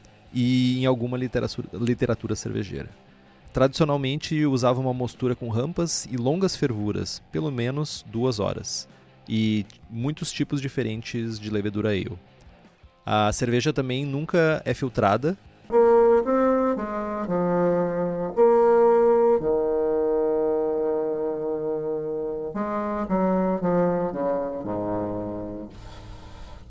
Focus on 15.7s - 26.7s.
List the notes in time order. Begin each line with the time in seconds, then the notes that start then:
15.70 A#3
16.24 C4
16.75 G#3
17.27 F3
18.35 A#3
19.39 D#3
22.54 G#3
23.08 F#3
23.60 F3
24.12 C#3
24.64 G#2